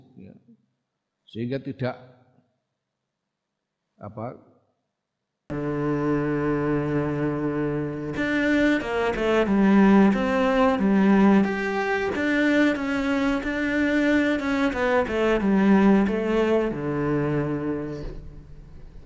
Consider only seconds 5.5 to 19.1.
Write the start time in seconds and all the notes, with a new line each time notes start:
5.50 D3
8.16 D4
8.81 A#3
9.15 A3
9.46 G3
10.13 C4
10.78 G3
11.44 G4
12.15 D4
12.75 C#4
13.43 D4
14.39 C#4
14.72 B3
15.07 A3
15.40 G3
16.07 A3
16.71 D3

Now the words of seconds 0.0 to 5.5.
ya. sehingga tidak apa